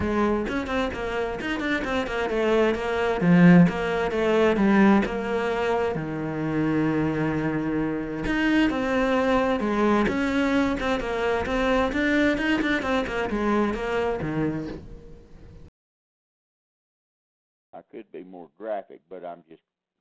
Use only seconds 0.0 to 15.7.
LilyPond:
\new Staff \with { instrumentName = "cello" } { \time 4/4 \tempo 4 = 131 gis4 cis'8 c'8 ais4 dis'8 d'8 | c'8 ais8 a4 ais4 f4 | ais4 a4 g4 ais4~ | ais4 dis2.~ |
dis2 dis'4 c'4~ | c'4 gis4 cis'4. c'8 | ais4 c'4 d'4 dis'8 d'8 | c'8 ais8 gis4 ais4 dis4 | }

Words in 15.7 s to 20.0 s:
I could be more graphic, but I'm just